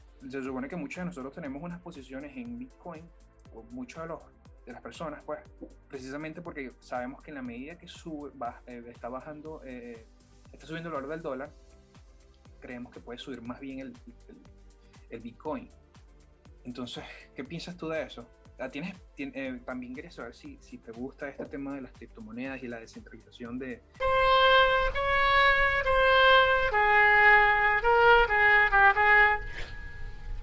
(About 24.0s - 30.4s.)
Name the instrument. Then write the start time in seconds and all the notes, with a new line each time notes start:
oboe
24.00 C5
24.94 C#5
25.84 C5
26.72 G#4
27.82 A#4
28.28 G#4
28.71 G4
28.95 G#4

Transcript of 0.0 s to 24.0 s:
se supone que muchos de nosotros tenemos unas posiciones en Bitcoin, o muchos de, los, de las personas, pues, precisamente porque sabemos que en la medida que sube, eh, está bajando, eh, está subiendo el valor del dólar, creemos que puede subir más bien el, el Bitcoin. Entonces, ¿qué piensas tú de eso? ah, tienes, eh, también quería saber si, si te gusta este tema de las criptomonedas y la descentralización de,